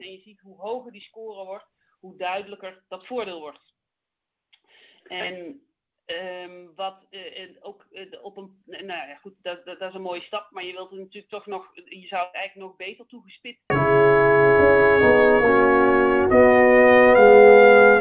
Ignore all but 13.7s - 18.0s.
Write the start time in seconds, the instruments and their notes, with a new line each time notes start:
13.70 tuba C#3, trombone E4, horn G#4, trumpet C#5
14.58 tuba C#4
14.99 tuba B3, trombone D#4
15.40 tuba A#3, trombone C#4, horn F#4
16.30 trombone B3, tuba B3, trumpet D#5
17.15 tuba G#3, horn G#4, trumpet F5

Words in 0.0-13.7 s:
En je ziet hoe hoger die score wordt, hoe duidelijker dat voordeel wordt. En um, wat uh, ook uh, op een, nou ja goed, dat, dat, is een mooie stap, maar je wilt het natuurlijk toch nog, je zou het eigenlijk nog beter toegespitst